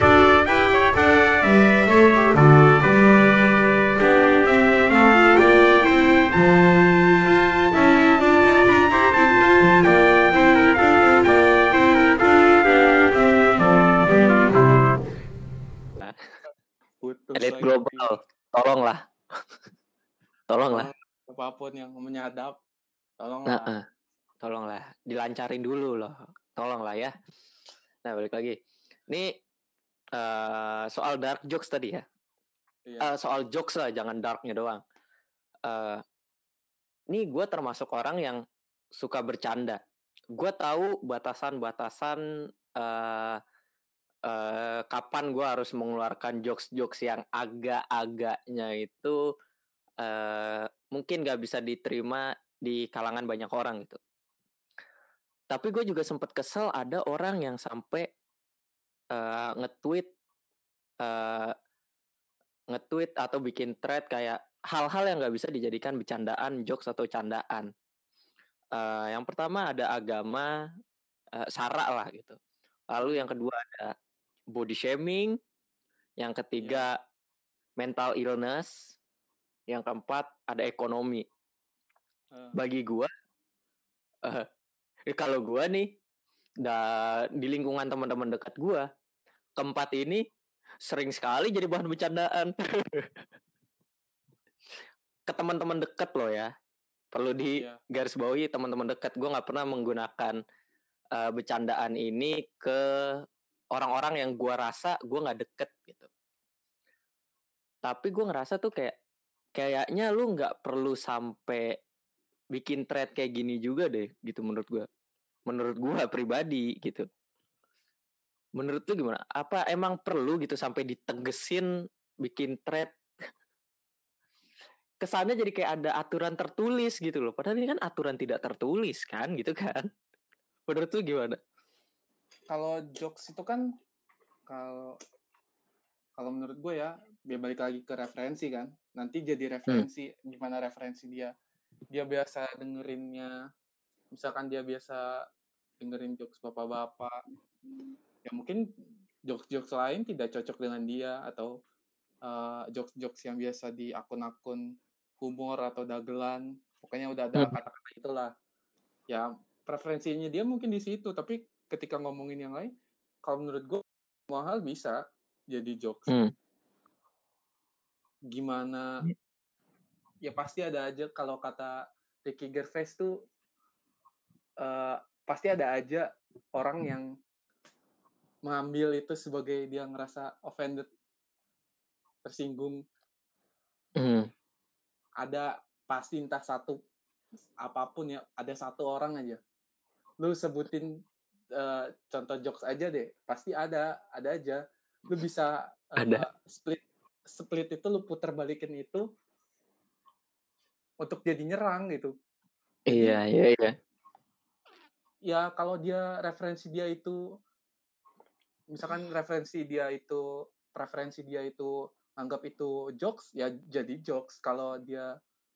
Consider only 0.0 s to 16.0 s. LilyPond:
<<
  \new Staff \with { instrumentName = "trumpet" } { \time 4/4 \tempo 4 = 128 d''4 g''4 fis''4 e''4~ | e''4 d''2.~ | d''4. e''4 f''4 g''8~ | g''4. a''2~ a''8~ |
a''2~ a''8 ais''4 a''8~ | a''4 g''2 f''4 | g''2 f''2 | e''4 d''2 c''4 | }
  \new Staff \with { instrumentName = "trumpet" } { \time 4/4 a'4 b'8 cis''8 d''2 | cis''4 a'4 b'2~ | b'8 g'2 a'4 d''8~ | d''8 c''2.~ c''8~ |
c''8 e''4 d''4. c''4~ | c''4 d''4 c''8 ais'8 a'4 | d''4 c''8 ais'8 a'4 g'4~ | g'4 a'4 g'8 f'8 e'4 | }
  \new Staff \with { instrumentName = "viola" } { \time 4/4 fis'4 g'4 a'4 b'4 | a'8 g'8 fis'4 g'2~ | g'8 d'4 c'4. f'4~ | f'8 e'4 f'2~ f'8~ |
f'8 e'4 f'4. g'8 e'16 f'16~ | f'2 e'4 f'4~ | f'4 e'4 f'4 d'4 | c'2 b4 g4 | }
  \new Staff \with { instrumentName = "double bass" } { \time 4/4 d'4 e'4 d'4 g4 | a4 d4 g2~ | g8 b4 c'4 a4 ais8~ | ais8 c'4 f2 f'8~ |
f'8 cis'4 d'8 dis'8 d'8 e'8 c'8 | f'8 f8 ais4 c'4 d'8 c'8 | ais4 c'4 d'4 b4 | c'4 f4 g4 c4 | }
>>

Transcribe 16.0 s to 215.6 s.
putus elit lagi. global, tolonglah. Tolonglah. apa pun yang menyadap, Nah, tolonglah. eh, tolonglah, dilancarin dulu loh. Tolonglah ya. Nah, balik lagi. Ini eh, soal dark jokes tadi ya. Iya. Eh, soal jokes lah, jangan darknya doang. Eh, ini gue termasuk orang yang suka bercanda. Gue tahu batasan-batasan eh eh, kapan gue harus mengeluarkan jokes-jokes yang agak-agaknya itu eh mungkin gak bisa diterima di kalangan banyak orang gitu. Tapi gue juga sempat kesel ada orang yang sampai eh, nge-tweet eh, nge-tweet atau bikin thread kayak hal-hal yang nggak bisa dijadikan bercandaan, jokes atau candaan. Eh, yang pertama ada agama, eh, sara lah gitu. Lalu yang kedua ada body shaming, yang ketiga mental illness, yang keempat ada ekonomi. Eh, Bagi gua, eh, kalau gua nih, da, di lingkungan teman-teman dekat gua, keempat ini sering sekali jadi bahan bercandaan. Ke teman-teman dekat loh ya. Perlu di Iya. garis bawahi teman-teman dekat. Gua nggak pernah menggunakan eh, bercandaan ini ke orang-orang yang gua rasa gua nggak deket gitu. Tapi gua ngerasa tuh kayak kayaknya lu nggak perlu sampai bikin thread kayak gini juga deh gitu menurut gua. Menurut gua pribadi gitu. Menurut lu gimana? Apa emang perlu gitu sampai ditegesin bikin thread? Kesannya jadi kayak ada aturan tertulis gitu loh. Padahal ini kan aturan tidak tertulis kan gitu kan. Menurut lu gimana? kalau jokes itu kan kalau kalau menurut gue ya dia balik lagi ke referensi kan nanti jadi referensi gimana referensi dia dia biasa dengerinnya misalkan dia biasa dengerin jokes bapak-bapak ya mungkin jokes-jokes lain tidak cocok dengan dia atau eh, jokes-jokes yang biasa di akun-akun humor atau dagelan pokoknya udah ada Hmm. kata-kata itulah ya preferensinya dia mungkin di situ tapi ketika ngomongin yang lain kalau menurut gue semua hal bisa jadi jokes Hmm. gimana ya pasti ada aja kalau kata Ricky Gervais tuh eh, pasti ada aja orang yang mengambil itu sebagai dia ngerasa offended tersinggung Hmm. Ada pasti entah satu apa pun ya ada satu orang aja lu sebutin eh, contoh jokes aja deh pasti ada ada aja lu bisa eh, Ada. split split itu lu putar balikin itu untuk jadi nyerang gitu Iya, iya, iya. ya kalau dia referensi dia itu misalkan referensi dia itu preferensi dia itu anggap itu jokes ya jadi jokes. Kalau dia